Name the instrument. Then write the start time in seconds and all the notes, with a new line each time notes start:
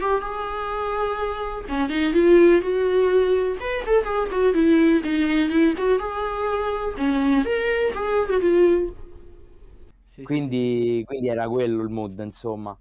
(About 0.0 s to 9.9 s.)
viola
0.00 G4
0.21 G#4
1.68 C#4
1.89 D#4
2.13 F4
2.61 F#4
3.60 B4
3.86 A4
4.04 G#4
4.31 F#4
4.53 E4
5.03 D#4
5.50 E4
5.77 F#4
5.98 G#4
6.97 C#4
7.44 A#4
7.94 G#4
8.29 F#4
8.41 F4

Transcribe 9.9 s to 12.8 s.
quindi, quindi era quello il mood, insomma.